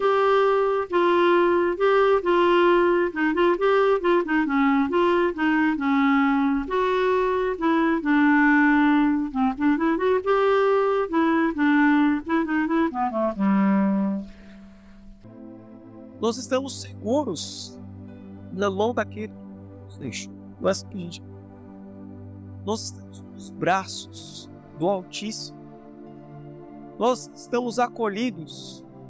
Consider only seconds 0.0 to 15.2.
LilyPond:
\new Staff \with { instrumentName = "clarinet" } { \time 4/4 \tempo 4 = 135 g'2 f'2 | g'4 f'2 dis'8 f'8 | g'4 f'8 dis'8 cis'4 f'4 | dis'4 cis'2 fis'4~ |
fis'4 e'4 d'2~ | d'4 c'8 d'8 e'8 fis'8 g'4~ | g'4 e'4 d'4. e'8 | dis'8 e'8 b8 a8 g2 | }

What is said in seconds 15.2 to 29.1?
Nós estamos seguros na mão daquele que nos deixou. Nós estamos nos braços do Altíssimo. Nós estamos acolhidos